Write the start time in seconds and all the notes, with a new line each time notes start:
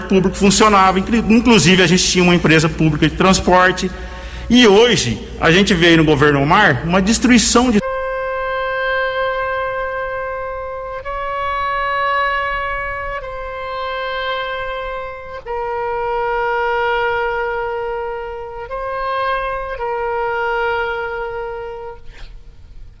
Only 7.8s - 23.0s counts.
7.80 C5
11.03 C#5
13.21 C5
15.45 A#4
18.69 C5
19.78 A#4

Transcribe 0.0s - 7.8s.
público funcionava, inclusive a gente tinha uma empresa pública de transporte e hoje a gente vê no governo Omar uma destruição de